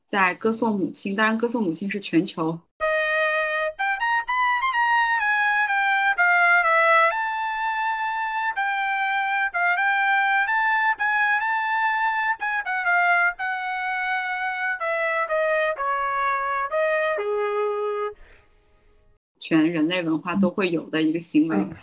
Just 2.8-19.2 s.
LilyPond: \new Staff \with { instrumentName = "trumpet" } { \time 4/4 \tempo 4 = 125 dis''2 g''8 ais''8 b''8. c'''16 | ais''4 gis''4 g''4 f''4 | e''4 a''2. | g''2 f''8 g''4. |
a''4 gis''4 a''2 | gis''8 fis''8 f''4 fis''2~ | fis''4 e''4 dis''4 cis''4~ | cis''4 dis''4 gis'2 | }